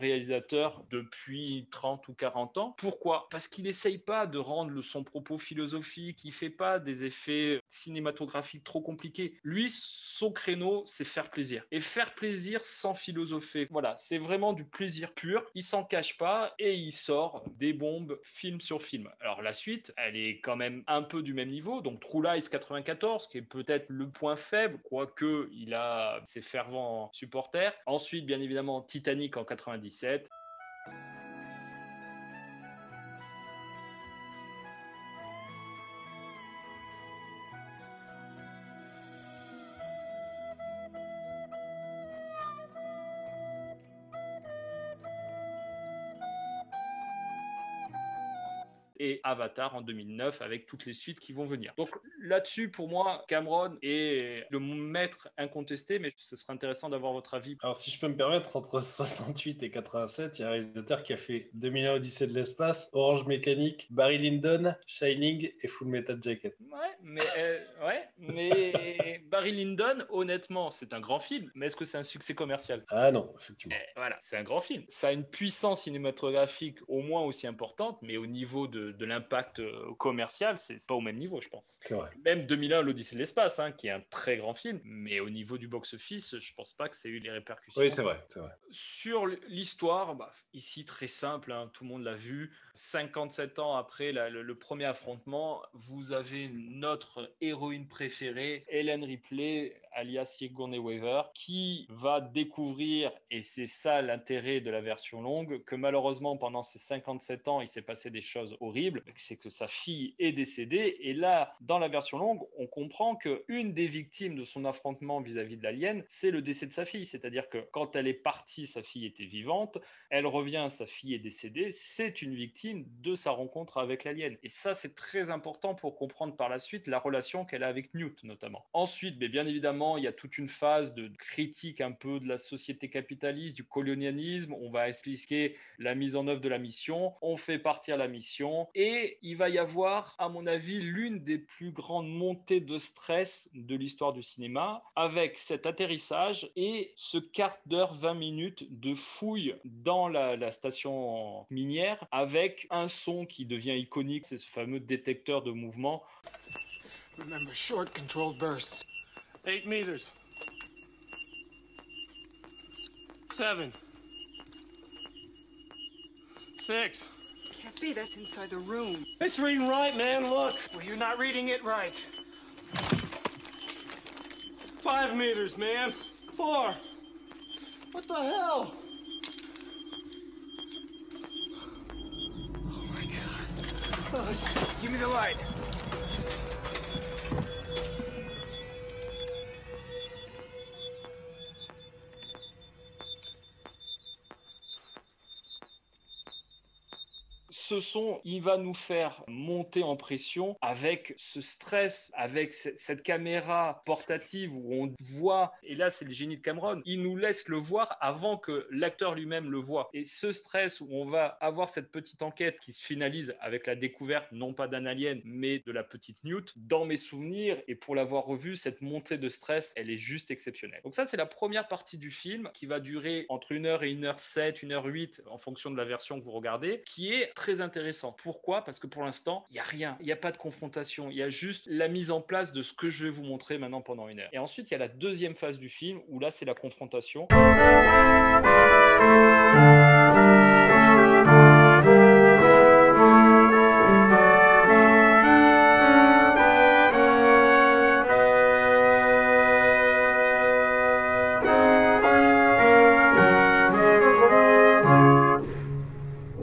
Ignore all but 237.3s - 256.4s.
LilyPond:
<<
  \new Staff \with { instrumentName = "trumpet" } { \time 4/4 \tempo 4 = 106 e''2 d''4 c''4 | f''4 e''2 d''4 | e''2 cis''2 | d''4 e''4 fis''2 |
g''4 fis''2 dis''4~ | dis''1~ | dis''4 fis''4 f''2 | fis''4 dis''8 cis''8 dis''4 cis''4 | }
  \new Staff \with { instrumentName = "trumpet" } { \time 4/4 a'2 b'4 a'4~ | a'4 ais'4 a'8 g'8 f'4 | g'4 e'2 a'4~ | a'1 |
b'4 cis''2 b'4~ | b'1~ | b'4 gis'2 ais'4~ | ais'4 gis'2. | }
  \new Staff \with { instrumentName = "trombone" } { \time 4/4 c'8 d'8 e'4 f'8 e'4. | d'2 cis'4 a4 | ais4 b4 a4 e'4 | fis'4 cis'4 d'2~ |
d'4 cis'2 fis'4~ | fis'1~ | fis'4 dis'4 cis'2~ | cis'4. c'16 ais16 c'4 f'4 | }
  \new Staff \with { instrumentName = "double bass" } { \time 4/4 a8 b8 c'4 gis4 a4 | d4 g4 a4 d4 | g4 gis4 a4. g8 | fis4 a4 d'4 cis'4 |
b4 ais2 b4~ | b1~ | b4 c'4 cis'4 ais4 | fis4 gis2 cis4 | }
>>